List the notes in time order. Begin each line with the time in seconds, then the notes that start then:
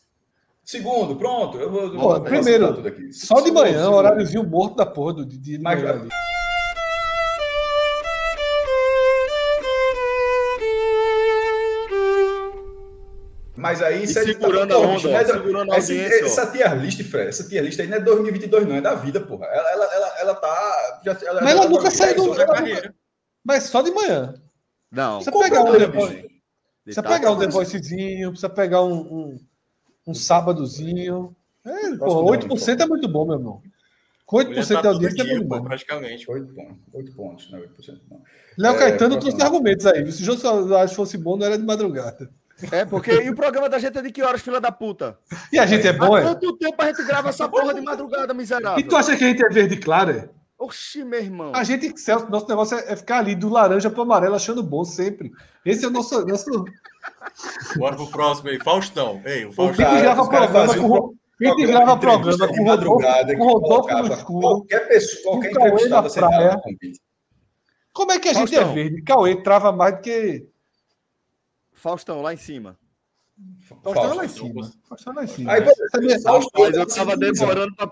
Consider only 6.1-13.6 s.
6.10 F5
6.75 E5
7.38 D5
8.03 E5
8.37 D5
8.65 C5
9.27 D5
9.62 C5
9.94 B4
10.59 A4
11.89 G4